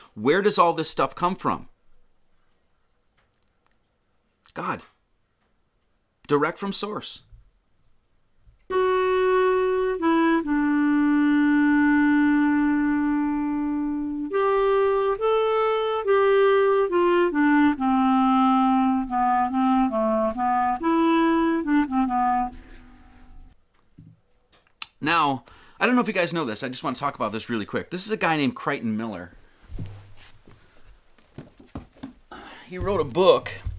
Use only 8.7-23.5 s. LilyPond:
\new Staff \with { instrumentName = "clarinet" } { \time 4/4 \tempo 4 = 139 fis'2. e'4 | d'1~ | d'1~ | d'4 g'2 a'4~ |
a'4 g'2 f'4 | d'4 c'2. | b4 c'4 a4 b4 | e'2 d'8 c'8 b4 | }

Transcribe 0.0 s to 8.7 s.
Where does all this stuff come from? God. Direct from source.